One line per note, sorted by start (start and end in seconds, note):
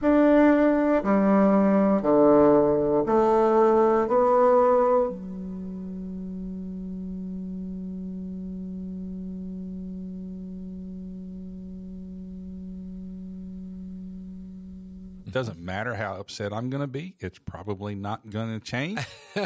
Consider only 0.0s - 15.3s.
0.01 1.03 D4
1.04 2.02 G3
2.02 3.03 D3
3.06 4.07 A3
4.07 5.09 B3
5.09 15.26 F#3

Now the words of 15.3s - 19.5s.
It doesn't matter how upset I'm going to be; it's probably not going to change.